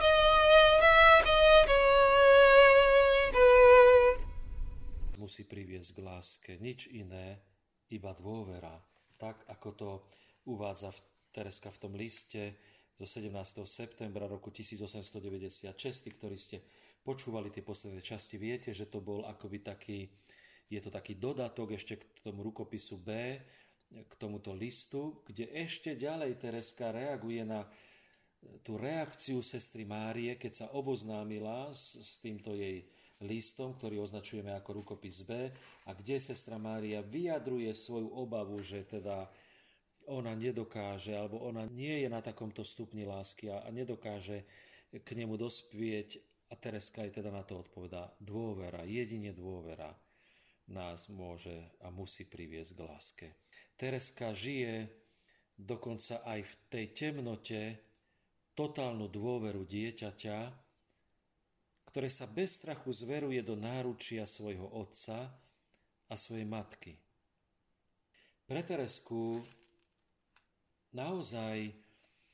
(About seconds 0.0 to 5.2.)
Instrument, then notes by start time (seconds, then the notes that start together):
violin
0.00 D#5
0.81 E5
1.25 D#5
1.67 C#5
3.33 B4